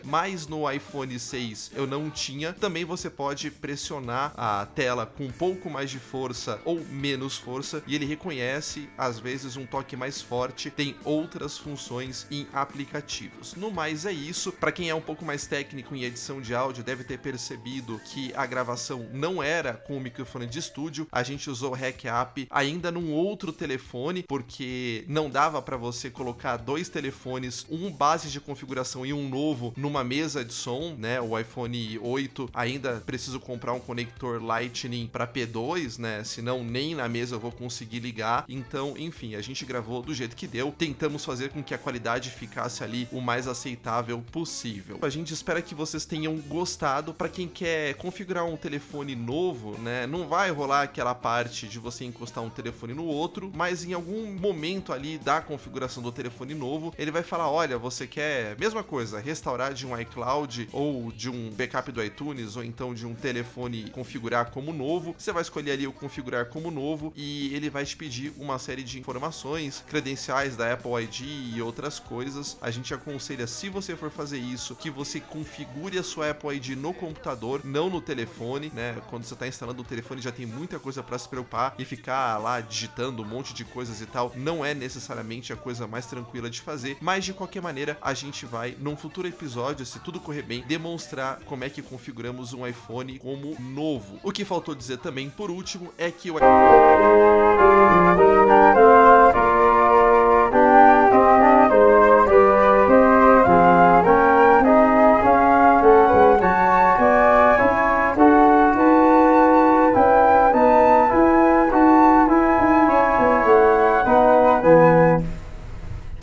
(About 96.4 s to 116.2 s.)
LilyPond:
<<
  \new Staff \with { instrumentName = "flute" } { \time 4/4 \tempo 4 = 102 c''2 d''4 dis''8 g''8 | f''4 d''2 g''4 | dis''4 c''4 d''4 dis''4 | f''4 g''4 dis''4 f''4 |
fis''4 a''4 gis''2 | fis''4 a''2 g''4 | a''4 gis''4 a''4 gis''4~ | gis''4 fis''2 gis''4 | }
  \new Staff \with { instrumentName = "flute" } { \time 4/4 g'4 gis'2 ais'4 | c''4 ais'2 g'4~ | g'4 c''4 b'4 c''4 | gis'4 ais'4 gis'2 |
a'8 b'8 cis''4 d''4 cis''4 | a'4 b'2.~ | b'1 | cis''2 b'2 | }
  \new Staff \with { instrumentName = "trombone" } { \time 4/4 dis'2 f'4 dis'8 d'8 | c'4 f'2 d'4 | c'8 d'8 dis'4 g'2 | c'4 cis'4 dis'4 cis'4~ |
cis'4 fis'2 e'4 | fis'2. e'4 | dis'4 e'4 fis'4 e'4~ | e'2 dis'4 b4 | }
  \new Staff \with { instrumentName = "tuba" } { \time 4/4 c'8 ais8 gis4 g8 f8 g4 | a4 ais2 b4 | c'4 gis4 g4 c'4 | f4 ais4 c'4 cis'4 |
a8 gis8 fis4 b4 cis'4 | d'4 dis'2 cis'4 | b4 e'4 dis'4 e'8 dis'8 | cis'8 b8 a4 b4 e4 | }
>>